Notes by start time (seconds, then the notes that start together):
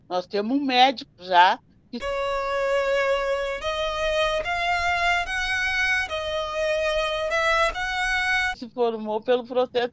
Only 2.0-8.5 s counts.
2.00 C#5
3.61 D#5
4.44 F5
5.26 F#5
6.08 D#5
7.30 E5
7.74 F#5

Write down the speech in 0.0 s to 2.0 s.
Nós temos um médico já que